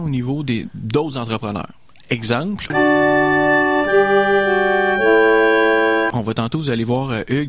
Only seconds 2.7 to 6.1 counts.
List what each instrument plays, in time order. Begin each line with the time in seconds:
2.70 tuba D4, saxophone F#4, clarinet D5 A5
3.85 tuba G3, saxophone G4, clarinet G5
4.42 saxophone F#4
4.97 tuba A3, saxophone E4, clarinet C#5